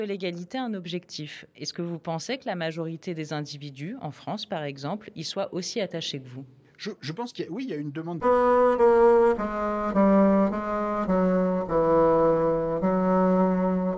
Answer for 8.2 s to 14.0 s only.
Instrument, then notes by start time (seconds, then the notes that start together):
bassoon
8.21 B3
8.77 A#3
9.37 G#3
9.93 G3
10.50 G#3
11.06 F#3
11.68 E3
12.80 F#3